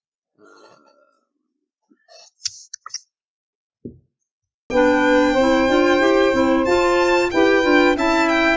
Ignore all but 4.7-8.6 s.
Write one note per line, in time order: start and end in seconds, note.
4.70 5.36 B3
4.70 5.38 D4
4.70 5.32 B4
4.70 6.64 G5
5.32 5.68 C4
5.32 7.28 C5
5.39 5.68 E4
5.68 5.99 D4
5.68 6.00 F4
5.99 6.32 E4
5.99 6.32 G4
6.32 6.65 C4
6.32 6.65 E4
6.64 7.31 F4
6.64 7.32 F4
6.64 7.30 A5
7.30 7.64 E4
7.30 7.62 G4
7.30 7.95 B4
7.30 7.96 G5
7.62 7.95 D4
7.62 7.95 F4
7.95 8.57 C#4
7.95 8.57 E4
7.95 8.57 E5
7.95 8.28 A5
8.28 8.57 G5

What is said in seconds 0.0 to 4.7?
Oh.